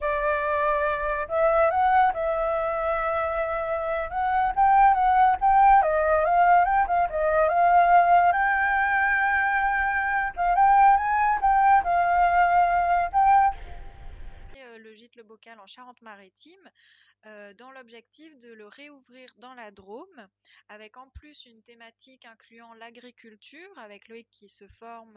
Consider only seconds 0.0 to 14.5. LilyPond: \new Staff \with { instrumentName = "flute" } { \time 4/4 \tempo 4 = 142 d''2. e''4 | fis''4 e''2.~ | e''4.~ e''16 fis''4 g''4 fis''16~ | fis''8. g''4 dis''4 f''4 g''16~ |
g''16 f''8 dis''4 f''2 g''16~ | g''1~ | g''8 f''8 g''4 gis''4 g''4 | f''2. g''4 | }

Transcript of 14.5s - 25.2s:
euh, le gîte Le Bocal en Charente-Maritime euh, dans l'objectif de le réouvrir dans la Drôme, avec en plus une thématique incluant l'agriculture, avec Loïc qui se forme